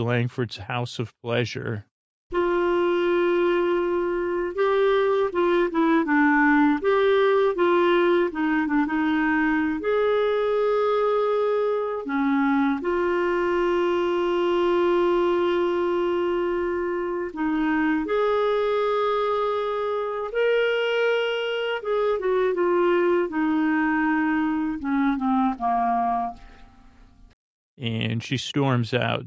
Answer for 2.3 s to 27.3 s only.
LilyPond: \new Staff \with { instrumentName = "clarinet" } { \time 4/4 \tempo 4 = 80 f'2. g'4 | f'8 e'8 d'4 g'4 f'4 | dis'8 d'16 dis'4~ dis'16 gis'2~ | gis'4 cis'4 f'2~ |
f'1 | dis'4 gis'2. | ais'2 gis'8 fis'8 f'4 | dis'2 cis'8 c'8 ais4 | }